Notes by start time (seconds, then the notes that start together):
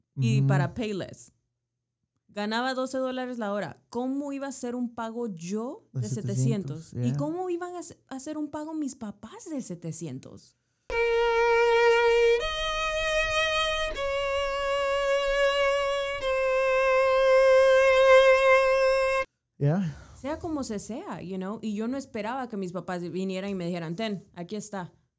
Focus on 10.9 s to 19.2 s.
10.90 A#4
12.39 D#5
13.95 C#5
16.21 C5